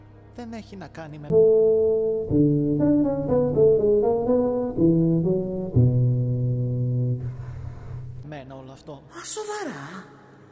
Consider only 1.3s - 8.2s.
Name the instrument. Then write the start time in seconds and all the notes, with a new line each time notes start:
tuba
1.30 A3
2.30 D3
2.79 D4
3.03 C#4
3.28 B3
3.55 A3
3.77 G#3
4.02 A#3
4.26 B3
4.77 E3
5.23 F#3
5.74 B2